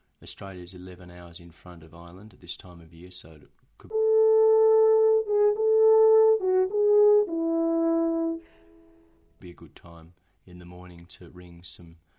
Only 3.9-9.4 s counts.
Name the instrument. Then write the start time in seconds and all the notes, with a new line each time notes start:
horn
3.90 A4
5.26 G#4
5.55 A4
6.40 F#4
6.70 G#4
7.27 E4